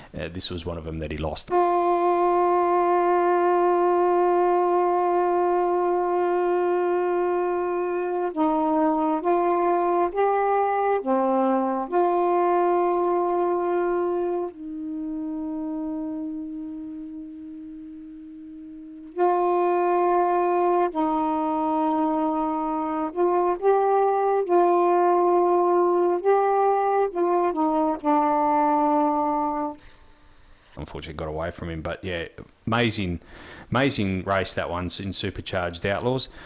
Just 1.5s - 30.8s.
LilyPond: \new Staff \with { instrumentName = "saxophone" } { \time 4/4 \tempo 4 = 68 f'1~ | f'2.~ f'8. dis'16~ | dis'8. f'4 g'4 c'4 f'16~ | f'2~ f'8. dis'4~ dis'16~ |
dis'1 | f'2 dis'2~ | dis'8 f'8 g'4 f'2 | g'4 f'8 dis'8 d'2 | }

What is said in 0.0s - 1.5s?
Uh, this was one of them that he lost.